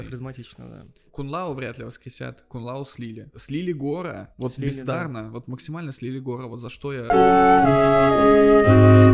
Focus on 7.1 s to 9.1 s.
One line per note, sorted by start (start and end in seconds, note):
7.10 7.62 F#3
7.10 8.64 C#4
7.10 7.61 A4
7.10 7.64 F#5
7.62 8.14 C#3
7.62 8.65 G#4
7.62 8.10 E5
8.10 9.12 D#5
8.16 8.65 G#3
8.64 9.14 G#2
8.64 9.14 C4
8.64 9.14 F#4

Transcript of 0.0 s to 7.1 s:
Да, харизматично, да. Кунлау вряд ли воскресят. Кунлау слили. Слили Гора. Вот Слили, бездарно. Вот максимально слили Гора. Вот за что я...